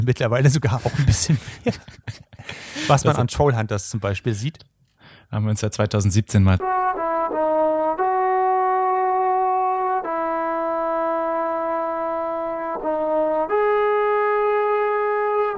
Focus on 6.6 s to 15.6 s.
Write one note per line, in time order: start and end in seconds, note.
6.60 6.94 F#4
6.96 7.30 E4
7.31 7.97 D#4
7.97 10.04 F#4
10.04 12.79 E4
12.82 13.49 D#4
13.49 15.56 G#4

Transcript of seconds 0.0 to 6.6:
mittlerweile sogar auch ein bisschen mehr. Was man Das- an Trollhunters zum Beispiel sieht. Haben wir uns ja 2017 mal